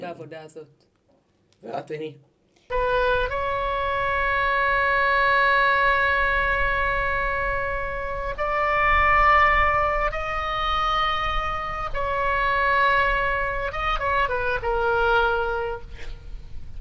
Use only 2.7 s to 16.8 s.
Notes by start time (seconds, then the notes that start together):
2.70 B4
3.29 C#5
8.37 D5
10.11 D#5
11.93 C#5
13.71 D#5
13.99 C#5
14.28 B4
14.62 A#4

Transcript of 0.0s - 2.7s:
בעבודה הזאת. ואת, הני?